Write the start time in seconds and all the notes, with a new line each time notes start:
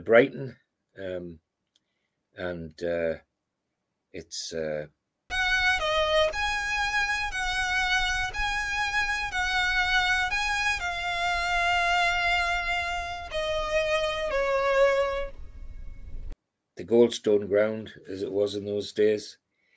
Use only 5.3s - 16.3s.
5.30 F#5
5.79 D#5
6.32 G#5
7.31 F#5
8.33 G#5
9.31 F#5
10.30 G#5
10.79 F5
13.31 D#5
14.30 C#5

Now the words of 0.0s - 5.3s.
Brighton, um, and uh, it's uh,